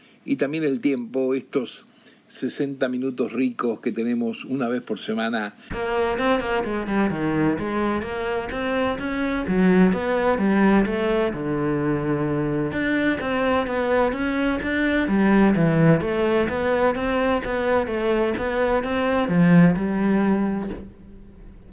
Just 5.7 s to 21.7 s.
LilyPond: \new Staff \with { instrumentName = "cello" } { \time 4/4 \tempo 4 = 128 ais4 c'8 ais8 gis8 g8 dis4 | gis4 ais4 c'4 cis'4 | fis4 b4 g4 a4 | d2. d'4 |
c'4 b4 cis'4 d'4 | g4 e4 a4 b4 | c'4 b4 a4 b4 | c'4 f4 g2 | }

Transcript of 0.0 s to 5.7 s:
y también el tiempo, estos 60 minutos ricos que tenemos una vez por semana